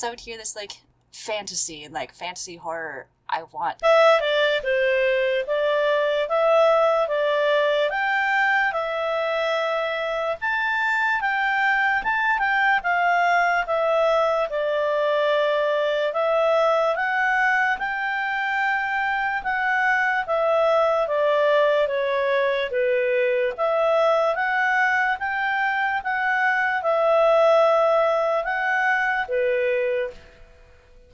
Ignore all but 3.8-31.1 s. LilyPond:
\new Staff \with { instrumentName = "clarinet" } { \time 4/4 \tempo 4 = 73 e''8 d''8 c''4 d''4 e''4 | d''4 g''4 e''2 | a''4 g''4 a''8 g''8 f''4 | e''4 d''2 e''4 |
fis''4 g''2 fis''4 | e''4 d''4 cis''4 b'4 | e''4 fis''4 g''4 fis''4 | e''2 fis''4 b'4 | }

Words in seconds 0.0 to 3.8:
I would hear this, like, fantasy and, like, fantasy horror. I want